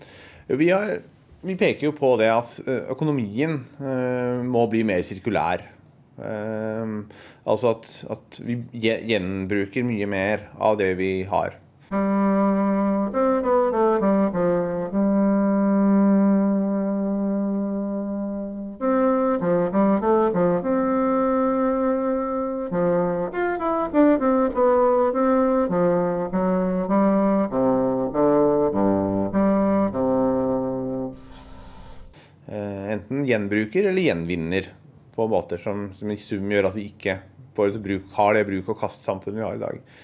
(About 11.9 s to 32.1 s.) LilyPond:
\new Staff \with { instrumentName = "bassoon" } { \time 4/4 \tempo 4 = 100 g2 c'8 b8 a8 g8 | f4 g2.~ | g2.~ g8 c'8~ | c'8 f8 g8 a8 f8 c'4.~ |
c'2 f4 f'8 e'8 | d'8 c'8 b4 c'4 f4 | fis4 g4 c4 d4 | g,4 g4 c2 | }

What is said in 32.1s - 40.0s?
Eh, enten gjenbruker eller gjenvinner på måter som, som i sum gjør at vi ikke får bruk, har det bruk- og kast-samfunnet vi har i dag.